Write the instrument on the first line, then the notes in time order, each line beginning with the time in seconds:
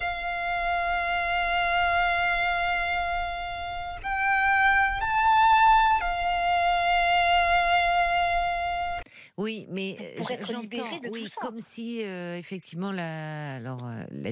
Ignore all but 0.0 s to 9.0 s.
violin
0.00 F5
4.02 G5
5.00 A5
6.00 F5